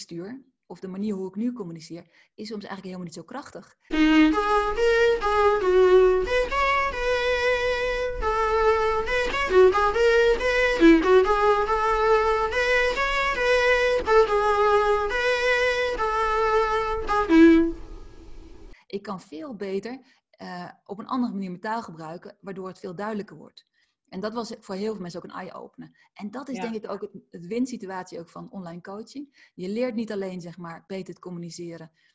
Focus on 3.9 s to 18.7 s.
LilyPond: \new Staff \with { instrumentName = "viola" } { \time 4/4 \tempo 4 = 139 dis'4 gis'4 ais'4 gis'4 | fis'4. b'8 cis''4 b'4~ | b'2 a'2 | b'8 cis''8 fis'8 gis'8 ais'4 b'4 |
e'8 fis'8 gis'4 a'2 | b'4 cis''4 b'4. a'8 | gis'2 b'2 | a'2~ a'8 gis'8 e'4 | }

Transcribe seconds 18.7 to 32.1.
Ik kan veel beter op een andere manier metaal gebruiken, waardoor het veel duidelijker wordt. En dat was voor heel veel mensen ook een eye-opener. En dat is denk ik ook het, het win-situatie ook van online coaching. Je leert niet alleen zeg maar beter te communiceren